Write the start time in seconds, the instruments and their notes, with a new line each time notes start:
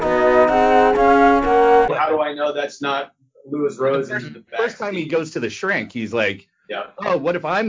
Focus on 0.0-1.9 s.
0.00 cello B3, trombone D#4, horn F#4, flute D#5
0.48 cello C4, horn G#4, flute F#5
0.95 trombone C#4, cello C#4, flute F5
1.42 cello A#3, horn A#4, flute F#5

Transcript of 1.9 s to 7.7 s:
"How do I know that's not Louis Rosen?" in the First time he goes to the shrink, he's like, Yeah, "Oh, what if I'm